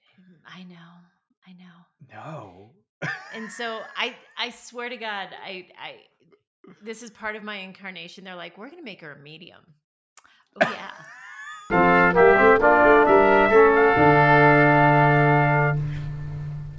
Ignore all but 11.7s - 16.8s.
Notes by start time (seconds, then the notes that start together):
11.70 F3 C4 A4 F5
12.12 A#3 G4 E5
12.18 G3
12.37 A3 C4
12.60 A#3 D4 F4 D5
12.83 A3
13.05 G3 A#4 E5
13.48 A3 C#4 A4
13.75 F5
13.96 D3 D4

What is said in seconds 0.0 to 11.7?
mm, I know, I know, no. and so I I swear to God, I I this is part of my incarnation. They're like, we're going to make her a medium. Oh, yeah.